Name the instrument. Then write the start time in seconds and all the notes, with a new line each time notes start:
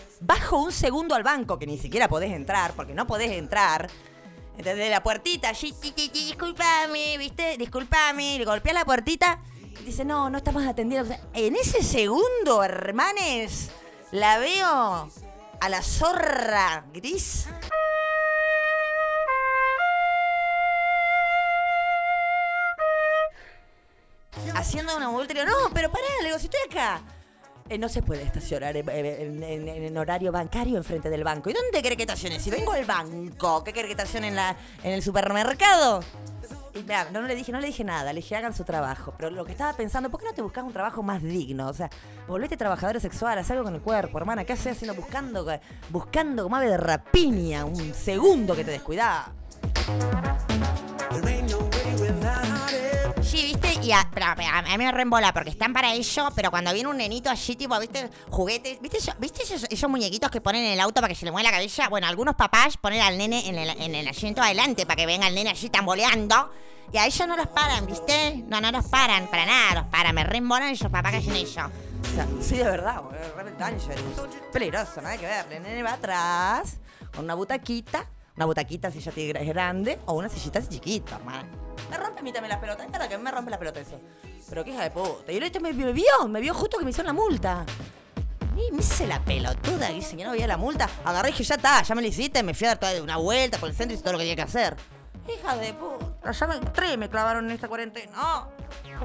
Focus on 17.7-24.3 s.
trumpet
17.70 D#5
19.27 C5
19.78 F5
22.78 D#5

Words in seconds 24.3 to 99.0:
haciendo una vuelta no, pero pará, le digo, si estoy acá. Eh, no se puede estacionar en, en- en- en horario bancario enfrente del banco. ¿Y dónde cree que estacione? Si vengo al banco, ¿qué cree que estacione en, la, en el supermercado? Y no, no le dije, no le dije nada, le dije hagan su trabajo. Pero lo que estaba pensando, ¿por qué no te buscas un trabajo más digno? O sea, volvete trabajadora sexual, haz algo con el cuerpo, hermana. ¿Qué haces haciendo buscando, buscando como ave de rapiña un segundo que te descuidás? Sí, viste, y a, a- mí me reembola porque están para ello, pero cuando viene un nenito allí, tipo, viste, juguetes, viste, viste esos, muñequitos que ponen en el auto para que se le mueva la cabeza. Bueno, algunos papás ponen al nene en el, en el asiento adelante para que venga el nene allí tamboleando. Y a ellos no los paran, ¿viste? No, no los paran, para nada los paran. Me reembolan esos papás que hacen eso. Sí, de verdad, es. Peligroso, nada que ver. El nene va atrás con una butaquita, una butaquita si ya es grande, o una sillita así chiquita, hermano. Me rompe a mí también las pelotas, es que me rompe la pelota eso. Pero qué hija de puta. Y el este me, vio, me vio justo que me hicieron la multa. Me hice la pelotuda, dice que no veía la multa. Agarré y dije, ya está, ya me la hiciste, me fui a dar toda una vuelta por el centro y hice todo lo que tenía que hacer. Hija de puta, ya me, tres me clavaron en esta cuarentena.